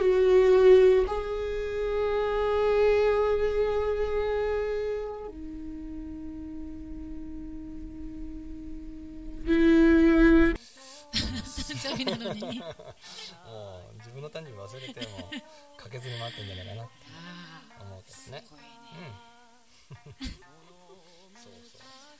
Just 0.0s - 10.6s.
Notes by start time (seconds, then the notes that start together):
0.00 F#4
1.07 G#4
5.27 D#4
9.47 E4